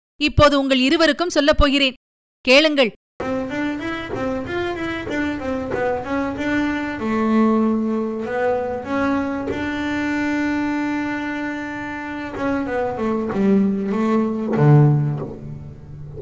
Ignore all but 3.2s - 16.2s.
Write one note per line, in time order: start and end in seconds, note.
3.20 3.50 C4
3.50 3.79 D4
3.79 4.10 E4
4.14 4.46 C4
4.46 4.75 F4
4.75 5.07 E4
5.09 5.39 D4
5.39 5.71 C4
5.74 6.04 B3
6.04 6.36 C#4
6.36 6.99 D4
6.99 8.25 A3
8.25 8.84 B3
8.84 9.47 C#4
9.50 12.34 D4
12.36 12.66 C#4
12.66 12.97 B3
12.97 13.29 A3
13.32 13.92 G3
13.92 14.55 A3
14.56 15.19 D3